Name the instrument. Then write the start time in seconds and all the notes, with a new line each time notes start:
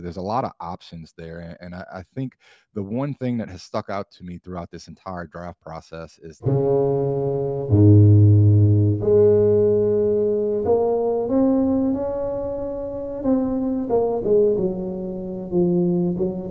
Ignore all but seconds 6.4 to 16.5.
tuba
6.45 C#3
7.69 G#2
9.01 G#3
10.65 A#3
11.29 C4
11.93 C#4
13.23 C4
13.89 A#3
14.23 G#3
14.57 F#3
15.50 F3
16.17 F#3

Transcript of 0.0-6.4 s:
There's a lot of options there. And I, I, think the one thing that has stuck out to me throughout this entire draft process is